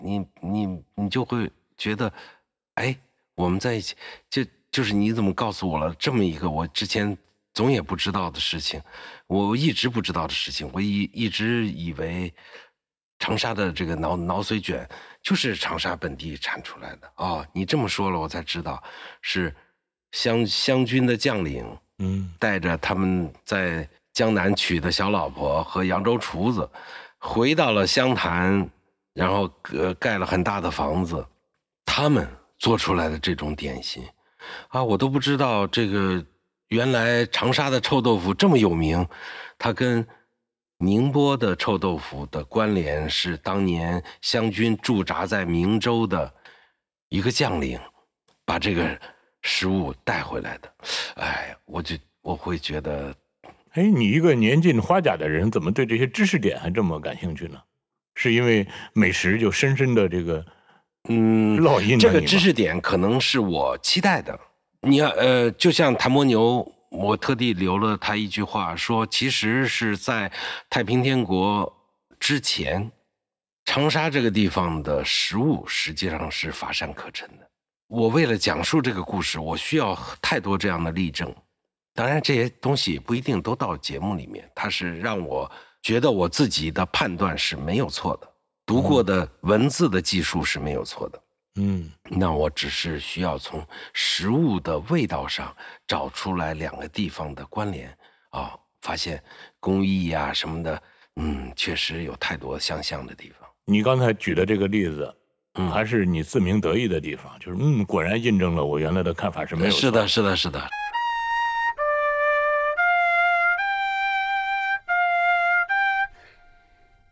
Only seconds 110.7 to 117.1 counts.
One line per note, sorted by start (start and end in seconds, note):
110.70 110.91 G#5
110.92 111.75 A#5
111.77 112.76 D5
112.76 113.57 F5
113.57 114.81 G5
114.87 115.68 F5
115.68 116.09 G5